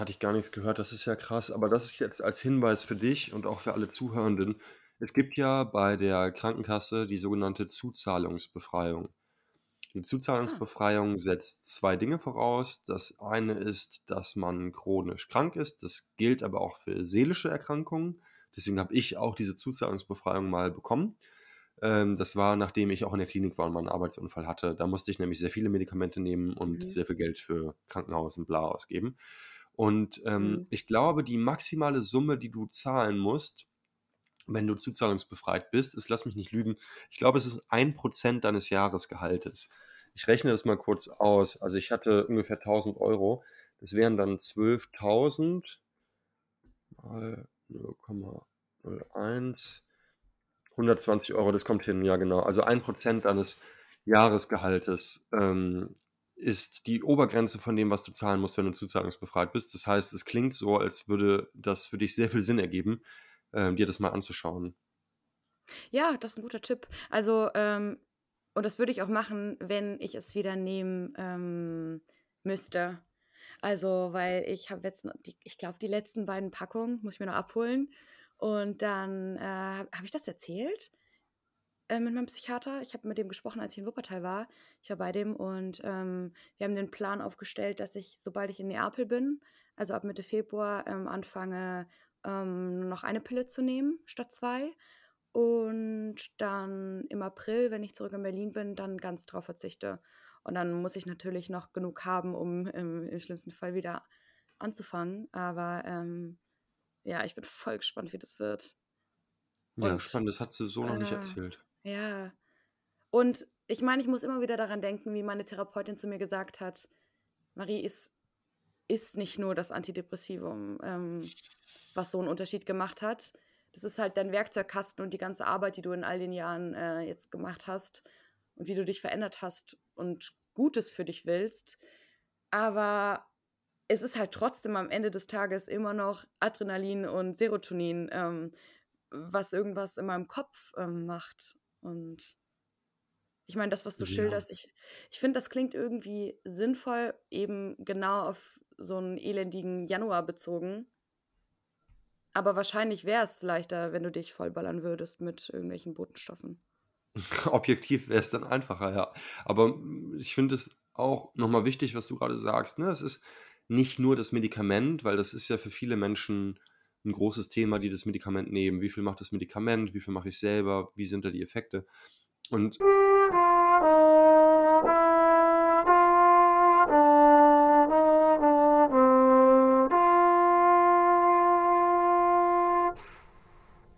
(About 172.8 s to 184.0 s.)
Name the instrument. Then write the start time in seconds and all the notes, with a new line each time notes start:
trombone
172.80 G4
173.31 F4
173.81 D#4
174.86 E4
175.86 F4
176.88 D4
177.88 D#4
178.39 D4
178.90 C4
179.90 F4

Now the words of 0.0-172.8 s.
hatte ich gar nichts gehört. Das ist ja krass. Aber das ist jetzt als Hinweis für dich und auch für alle Zuhörenden. Es gibt ja bei der Krankenkasse die sogenannte Zuzahlungsbefreiung. Die Ah, Zuzahlungsbefreiung setzt zwei Dinge voraus. Das eine ist, dass man chronisch krank ist. Das gilt aber auch für seelische Erkrankungen. Deswegen habe ich auch diese Zuzahlungsbefreiung mal bekommen. Ähm, das war, nachdem ich auch in der Klinik war und mal einen Arbeitsunfall hatte. Da musste ich nämlich sehr viele Medikamente nehmen und mhm. sehr viel Geld für Krankenhaus und bla ausgeben. Und ähm, Mhm. ich glaube, die maximale Summe, die du zahlen musst, wenn du zuzahlungsbefreit bist, ist, lass mich nicht lügen, ich glaube, es ist ein Prozent deines Jahresgehaltes. Ich rechne das mal kurz aus. Also ich hatte ungefähr 1000 Euro. Das wären dann 12.000 mal 0,01. 120 Euro, das kommt hin, ja genau. Also ein Prozent deines Jahresgehaltes ähm, ist die Obergrenze von dem, was du zahlen musst, wenn du zuzahlungsbefreit bist. Das heißt, es klingt so, als würde das für dich sehr viel Sinn ergeben, ähm, dir das mal anzuschauen. Ja, das ist ein guter Tipp. Also, ähm, und das würde ich auch machen, wenn ich es wieder nehmen ähm, müsste. Also, weil ich habe jetzt, noch die, ich glaube, die letzten beiden Packungen muss ich mir noch abholen. Und dann äh, habe ich das erzählt äh, mit meinem Psychiater. Ich habe mit dem gesprochen, als ich in Wuppertal war. Ich war bei dem und ähm, wir haben den Plan aufgestellt, dass ich, sobald ich in Neapel bin, also ab Mitte Februar, ähm, anfange, ähm, noch eine Pille zu nehmen statt zwei. Und dann im April, wenn ich zurück in Berlin bin, dann ganz drauf verzichte. Und dann muss ich natürlich noch genug haben, um im, im schlimmsten Fall wieder anzufangen. Aber ähm, ja, ich bin voll gespannt, wie das wird. Ja, Und spannend, das hast du so noch nicht äh, erzählt. Ja, und ich meine, ich muss immer wieder daran denken, wie meine Therapeutin zu mir gesagt hat, Marie, ist, ist nicht nur das Antidepressivum, ähm, was so einen Unterschied gemacht hat. Das ist halt dein Werkzeugkasten und die ganze Arbeit, die du in all den Jahren äh, jetzt gemacht hast und wie du dich verändert hast und Gutes für dich willst. Aber es ist halt trotzdem am Ende des Tages immer noch Adrenalin und Serotonin, ähm, was irgendwas in meinem Kopf ähm, macht. Und ich meine, das, was du Ja. schilderst, ich, ich finde, das klingt irgendwie sinnvoll, eben genau auf so einen elendigen Januar bezogen. Aber wahrscheinlich wäre es leichter, wenn du dich vollballern würdest mit irgendwelchen Botenstoffen. Objektiv wäre es dann einfacher, ja. Aber ich finde es auch nochmal wichtig, was du gerade sagst. Ne? Es ist nicht nur das Medikament, weil das ist ja für viele Menschen ein großes Thema, die das Medikament nehmen. Wie viel macht das Medikament? Wie viel mache ich selber? Wie sind da die Effekte? Und